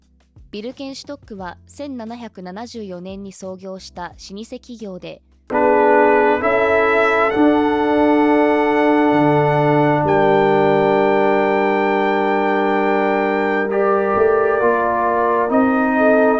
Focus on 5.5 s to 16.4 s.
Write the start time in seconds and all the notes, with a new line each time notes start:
5.50 B3 D4 G#4 B4
6.39 C#4 E4 A4 E5
7.30 D4 F#5
9.12 D3
10.04 G3 A#4 G5
13.71 G4 D5
14.15 A3
14.60 A#3 F4
15.48 C4 D#4 D#5
15.96 A4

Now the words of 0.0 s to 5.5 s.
ビルケンシュトックは1774年に創業した老舗企業で、